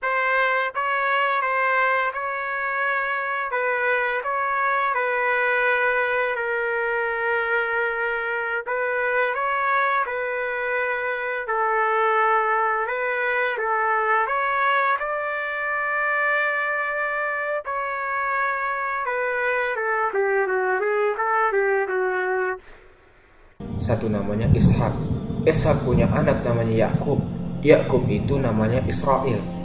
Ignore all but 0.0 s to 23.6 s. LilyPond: \new Staff \with { instrumentName = "trumpet" } { \time 4/4 \tempo 4 = 85 c''4 cis''4 c''4 cis''4~ | cis''4 b'4 cis''4 b'4~ | b'4 ais'2.~ | ais'16 b'4 cis''4 b'4.~ b'16~ |
b'16 a'2 b'4 a'8.~ | a'16 cis''4 d''2~ d''8.~ | d''4 cis''2 b'4 | a'8 g'8 fis'8 gis'8 a'8 g'8 fis'4 | }